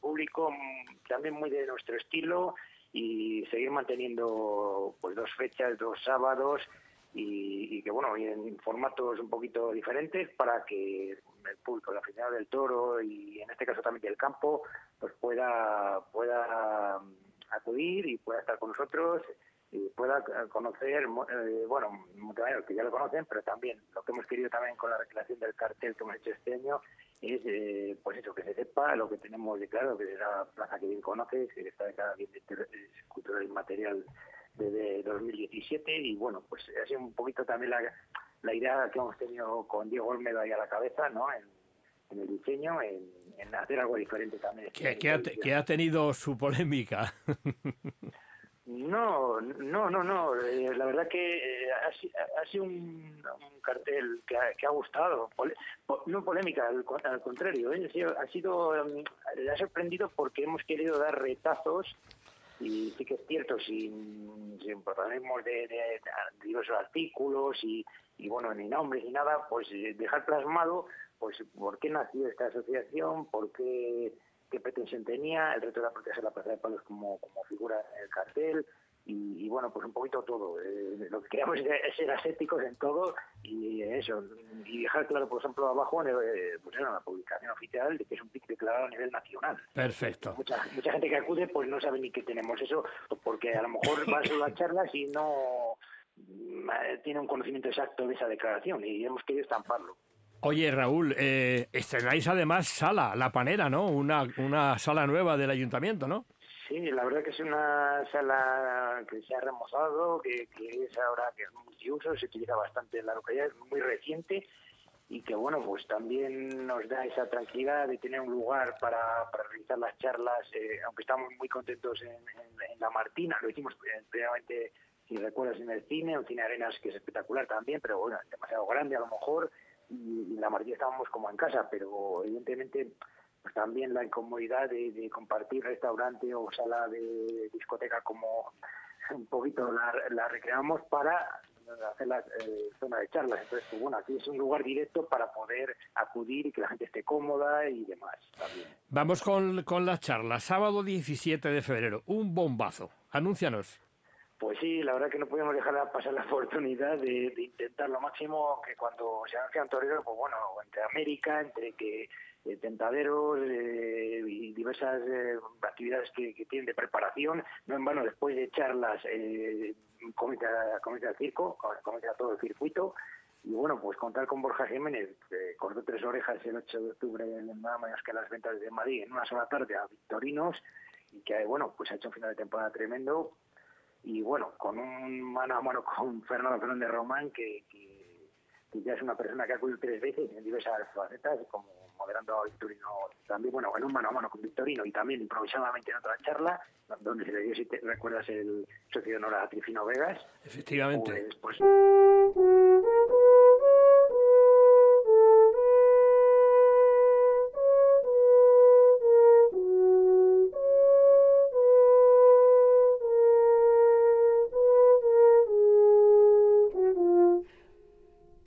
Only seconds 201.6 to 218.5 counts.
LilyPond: \new Staff \with { instrumentName = "horn" } { \time 4/4 \tempo 4 = 121 g'4. fis'4 ais'8 b'4 | cis''4 b'2 a'4 | b'1 | cis''4 b'2 ais'4 |
fis'2 cis''2 | b'2. ais'4~ | ais'2 b'4 ais'4 | gis'2~ gis'8 fis'8 f'4 | }